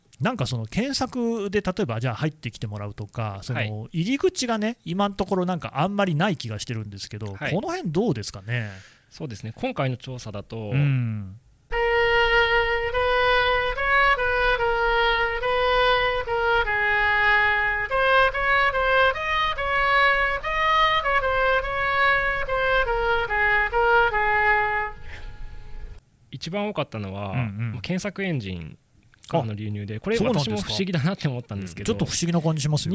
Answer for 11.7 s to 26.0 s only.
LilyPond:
\new Staff \with { instrumentName = "oboe" } { \time 4/4 \tempo 4 = 145 ais'2. b'4~ | b'4 cis''4 b'4 ais'4~ | ais'4 b'2 ais'4 | gis'2. c''4 |
cis''4 c''4 dis''4 cis''4~ | cis''4 dis''4. cis''8 c''4 | cis''2 c''4 ais'4 | gis'4 ais'4 gis'2 | }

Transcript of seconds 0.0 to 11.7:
なんかその検索で例えばじゃあ入ってきてもらうとか、その入り口がね、今のところなんかあんまりない気がしてるんですけど、はい、この辺どうですかね？そうですね。今回の調査だと、うん、